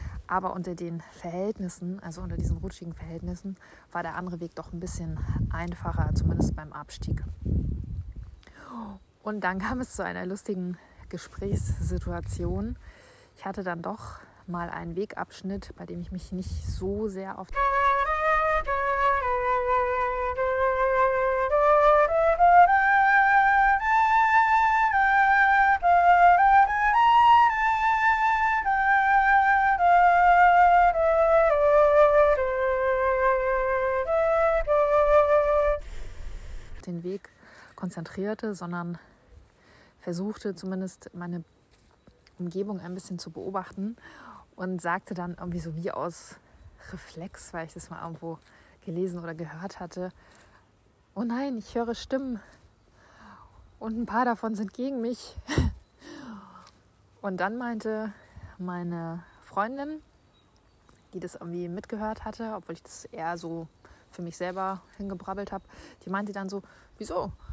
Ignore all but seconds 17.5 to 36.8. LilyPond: \new Staff \with { instrumentName = "flute" } { \time 4/4 \tempo 4 = 105 cis''4 dis''4 cis''4 b'4~ | b'4 c''2 d''4 | e''8 f''8 g''2 a''4~ | a''4 g''4. f''4 g''8 |
gis''8 ais''4 a''2 g''8~ | g''4. f''2 e''8~ | e''8 d''4. c''2~ | c''4 e''4 d''2 | }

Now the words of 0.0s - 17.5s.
aber unter den Verhältnissen, also unter diesen rutschigen Verhältnissen, war der andere Weg doch ein bisschen einfacher, zumindest beim Abstieg. Und dann kam es zu einer lustigen Gesprächssituation. Ich hatte dann doch mal einen Wegabschnitt, bei dem ich mich nicht so sehr auf